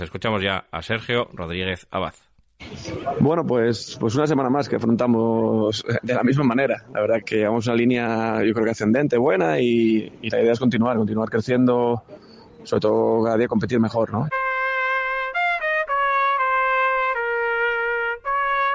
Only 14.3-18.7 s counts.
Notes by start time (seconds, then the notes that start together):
14.31 C5
15.34 F5
15.60 D#5
15.87 C#5
16.38 C5
17.14 A#4
18.24 C#5